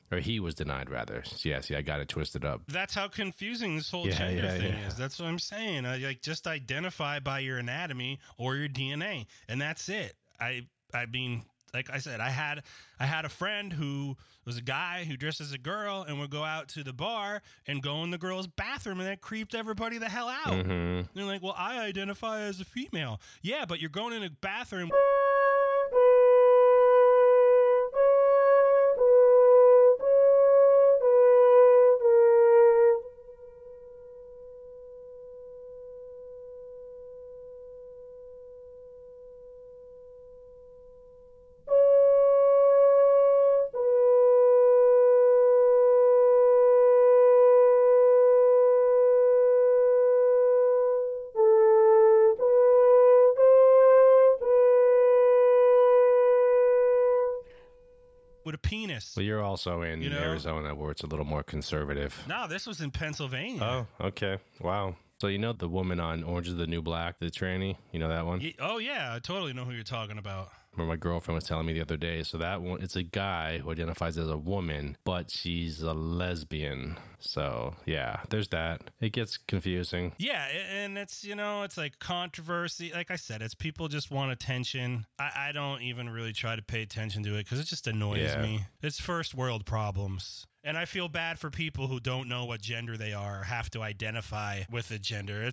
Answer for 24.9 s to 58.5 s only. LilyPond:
\new Staff \with { instrumentName = "horn" } { \time 4/4 \tempo 4 = 59 cis''4 b'2 cis''4 | b'4 cis''4 b'4 ais'4 | b'1~ | b'1~ |
b'8 cis''2 b'4.~ | b'1~ | b'2 a'4 b'4 | c''4 b'2. | }